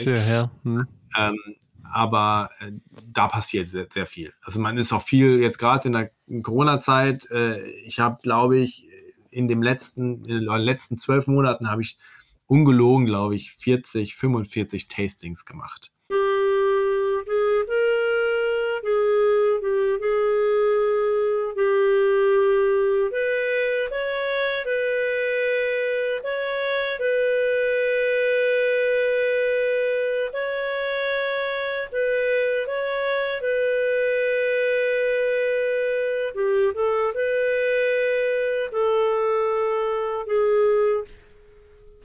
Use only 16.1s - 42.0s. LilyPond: \new Staff \with { instrumentName = "clarinet" } { \time 4/4 \tempo 4 = 77 g'4. gis'8 ais'4. gis'8~ | gis'8 g'8 gis'2 g'4~ | g'4 b'4 cis''4 b'4~ | b'4 cis''4 b'2~ |
b'2~ b'16 cis''4.~ cis''16~ | cis''16 b'4 cis''4 b'4.~ b'16~ | b'2 g'8 a'8 b'4~ | b'4 a'2 gis'4 | }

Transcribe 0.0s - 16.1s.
Verstehe, ja. Hm. Ähm, aber äh, da passiert sehr, sehr viel. Also man ist auch viel jetzt gerade in der Corona-Zeit. Äh, ich habe, glaube ich, in dem letzten, in den letzten zwölf Monaten habe ich ungelogen, glaube ich, 40, 45 Tastings gemacht.